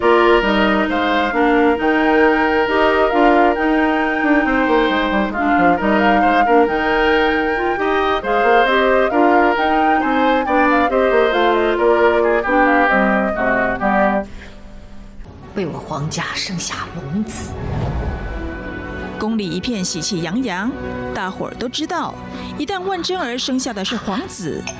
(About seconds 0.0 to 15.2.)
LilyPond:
<<
  \new Staff \with { instrumentName = "flute" } { \time 4/4 \tempo 4 = 135 d''4 dis''4 f''2 | g''2 dis''4 f''4 | g''1 | f''4 dis''8 f''4. g''4~ |
g''2~ g''8 f''4 dis''8~ | dis''8 f''4 g''4 gis''4 g''8 | f''8 dis''4 f''8 dis''8 d''4. | g''8 f''8 dis''2 d''4 | }
  \new Staff \with { instrumentName = "oboe" } { \time 4/4 ais'2 c''4 ais'4~ | ais'1~ | ais'2 c''2 | f'4 ais'4 c''8 ais'4.~ |
ais'4. dis''4 c''4.~ | c''8 ais'2 c''4 d''8~ | d''8 c''2 ais'4 gis'8 | g'2 fis'4 g'4 | }
  \new Staff \with { instrumentName = "clarinet" } { \time 4/4 f'4 dis'2 d'4 | dis'2 g'4 f'4 | dis'1 | d'4 dis'4. d'8 dis'4~ |
dis'4 f'8 g'4 gis'4 g'8~ | g'8 f'4 dis'2 d'8~ | d'8 g'4 f'2~ f'8 | d'4 g4 a4 b4 | }
  \new Staff \with { instrumentName = "bassoon" } { \time 4/4 ais4 g4 gis4 ais4 | dis2 dis'4 d'4 | dis'4. d'8 c'8 ais8 gis8 g8 | gis8 f8 g4 gis8 ais8 dis4~ |
dis4. dis'4 gis8 ais8 c'8~ | c'8 d'4 dis'4 c'4 b8~ | b8 c'8 ais8 a4 ais4. | b4 c'4 c4 g4 | }
>>